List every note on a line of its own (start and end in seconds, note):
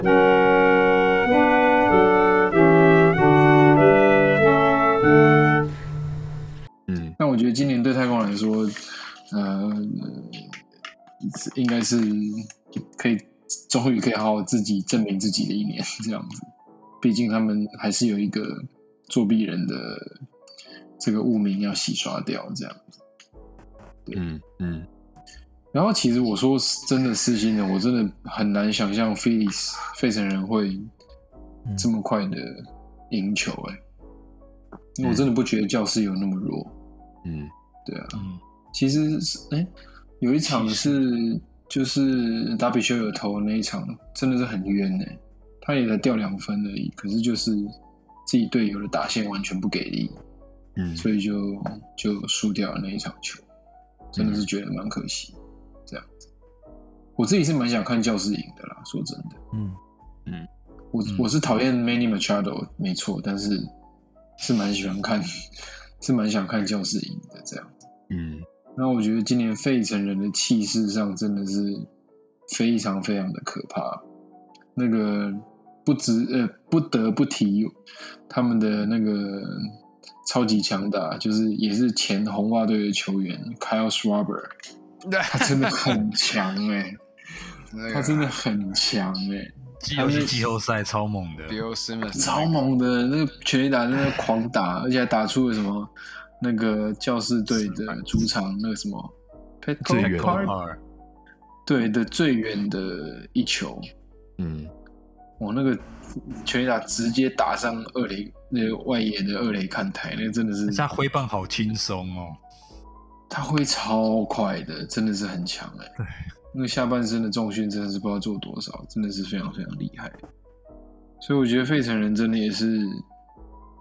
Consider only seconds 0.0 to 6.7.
0.00 1.24 F#3
0.00 1.25 C#4
0.00 1.29 A#4
0.00 2.51 F#5
1.24 1.87 B3
1.24 2.52 D4
1.24 1.89 B4
1.89 2.52 F#3
1.89 2.52 A4
2.51 3.14 E3
2.51 3.14 C#4
2.51 3.14 G4
2.51 3.13 E5
3.13 3.78 D3
3.13 4.38 D4
3.13 3.76 F#4
3.13 3.75 F#5
3.76 4.38 G3
3.76 4.38 B4
3.76 5.01 E5
4.38 5.00 A3
4.38 5.00 C#4
4.38 5.67 A4
5.00 5.65 D3
5.00 5.62 A3
5.00 5.64 F#5